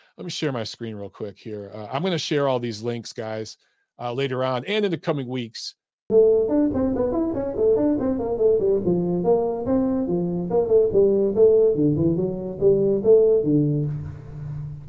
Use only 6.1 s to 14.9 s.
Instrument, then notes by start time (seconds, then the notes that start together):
tuba
6.10 A3
6.48 D4
6.73 C4
6.95 B3
7.12 E4
7.34 C#4
7.56 A3
7.76 D4
7.99 C4
8.19 A#3
8.37 A3
8.59 G3
8.85 F3
9.23 A#3
9.65 C4
10.07 F3
10.50 A#3
10.67 A3
10.92 G3
11.35 A3
11.75 D3
11.96 E3
12.16 F#3
12.60 G3
13.03 A3
13.43 D3